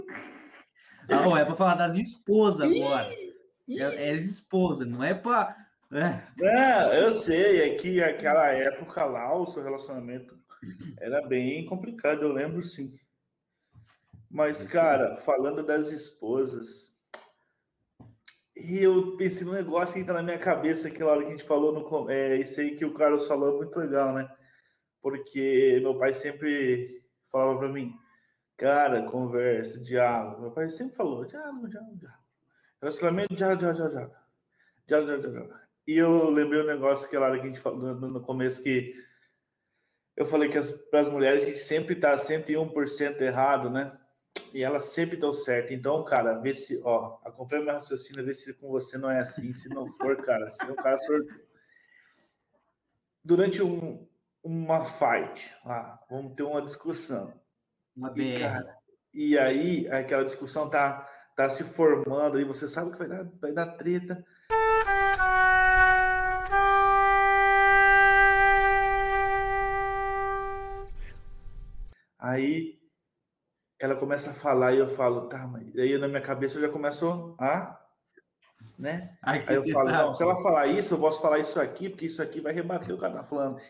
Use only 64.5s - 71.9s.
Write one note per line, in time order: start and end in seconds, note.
64.50 64.84 A4
64.85 65.17 G4
65.17 66.49 F#4
66.49 70.88 G4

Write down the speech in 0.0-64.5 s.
Ah, é para falar das esposas agora. É, é esposa, não é para. É. é, eu sei, é que aquela época lá, o seu relacionamento era bem complicado, eu lembro sim. Mas, cara, falando das esposas, e eu pensei no negócio que tá na minha cabeça aquela hora que a gente falou no. É, isso aí que o Carlos falou é muito legal, né? Porque meu pai sempre falava para mim, cara, conversa, diálogo. Meu pai sempre falou, diálogo, diálogo, diálogo. Relacionamento, diálogo, diálogo, diálogo. Diálogo, diálogo, diálogo. E eu lembrei um negócio aquela hora que a gente falou no, começo que eu falei que para as mulheres a gente sempre tá 101% errado, né? e ela sempre deu certo. Então, cara, vê se, ó, acompanha meu raciocínio, vê se com você não é assim. Se não for, cara, se é um cara sortudo. Durante um, uma fight, lá, vamos ter uma discussão. Uma e, cara, e aí, aquela discussão tá, tá se formando, e você sabe que vai dar, vai dar treta.